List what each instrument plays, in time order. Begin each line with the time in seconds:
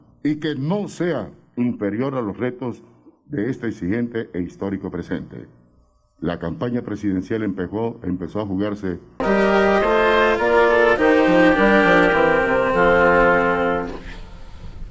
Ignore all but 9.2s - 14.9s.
9.20 bassoon G3, cello G4, oboe A#4, clarinet D#5
9.80 bassoon A3, cello F4, oboe C5
10.38 bassoon A#3, oboe A#4, clarinet D5
10.69 oboe A4
10.96 bassoon D#3, cello D#4, oboe G4, clarinet C5
11.26 bassoon F3
11.53 bassoon G3, cello D4, clarinet A#4
11.84 bassoon F3
12.12 bassoon E3, cello C4
12.43 bassoon C3
12.72 bassoon F3, oboe F4, clarinet A4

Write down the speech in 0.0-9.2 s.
y que no sea inferior a los retos de este exigente e histórico presente. La campaña presidencial empezó, empezó a jugarse